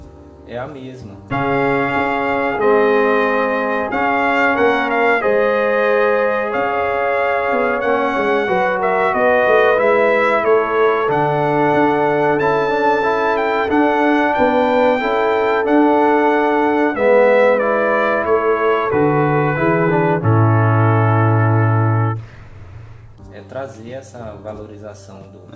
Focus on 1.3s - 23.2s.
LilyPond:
<<
  \new Staff \with { instrumentName = "trumpet" } { \time 4/4 \tempo 4 = 92 f''2 dis''2 | f''4 fis''8 f''8 dis''2 | f''2 fis''4. e''8 | dis''4 e''4 cis''4 fis''4~ |
fis''4 a''4. g''8 fis''4 | g''2 fis''2 | e''4 d''4 cis''4 b'4~ | b'4 a'2. | }
  \new Staff \with { instrumentName = "horn" } { \time 4/4 gis'1~ | gis'4 ais'4 c''2 | cis''2. b'8 ais'8 | b'2 a'2~ |
a'1 | b'4 a'2. | b'2 a'2 | gis'4 e'2. | }
  \new Staff \with { instrumentName = "trombone" } { \time 4/4 cis'2 c'2 | cis'2 gis'2~ | gis'2 cis'4 fis'4~ | fis'4 e'2 d'4~ |
d'4 e'8 d'8 e'4 d'4~ | d'4 e'4 d'2 | b4 e'2 fis'4 | e'8 d'8 cis'2. | }
  \new Staff \with { instrumentName = "tuba" } { \time 4/4 cis4 cis'4 gis2 | cis'4 ais4 gis2 | cis'4. b8 ais8 gis8 fis4 | b8 a8 gis4 a4 d4 |
d'4 cis'2 d'4 | b4 cis'4 d'2 | gis2 a4 d4 | e4 a,2. | }
>>